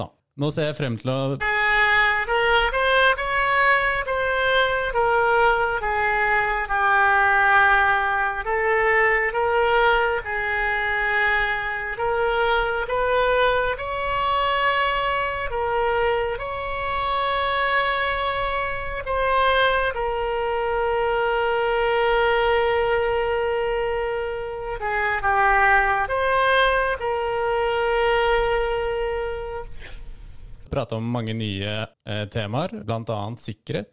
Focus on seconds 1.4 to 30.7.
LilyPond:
\new Staff \with { instrumentName = "oboe" } { \time 4/4 \tempo 4 = 68 gis'4 ais'8 c''8 cis''4 c''4 | ais'4 gis'4 g'2 | a'4 ais'4 gis'2 | ais'4 b'4 cis''2 |
ais'4 cis''2. | c''4 ais'2.~ | ais'2~ ais'8 gis'8 g'4 | c''4 ais'2. | }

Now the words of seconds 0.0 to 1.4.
da. Nå ser jeg frem til å